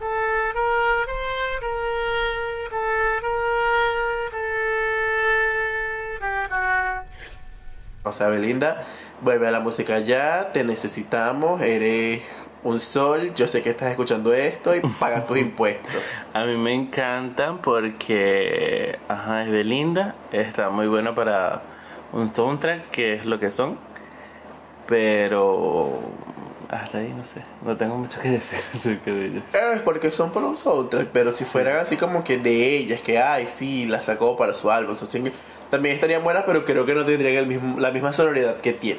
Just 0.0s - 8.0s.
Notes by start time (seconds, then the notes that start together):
0.00 A4
0.54 A#4
1.06 C5
1.61 A#4
2.71 A4
3.22 A#4
4.31 A4
6.20 G4
6.50 F#4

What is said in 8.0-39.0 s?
O sea, Belinda, vuelve a la música ya, te necesitamos, eres un sol, yo sé que estás escuchando esto y pagas tus impuestos. A mí me encantan porque, ajá, es Belinda, está muy bueno para un soundtrack, que es lo que son, pero hasta ahí no sé, no tengo mucho que decir acerca de ellos. Es porque son por un soundtrack, pero si fueran así como que de ellas, que ay, sí, la sacó para su álbum, su también estarían buenas, pero creo que no tendrían el mismo, la misma sonoridad que tiene.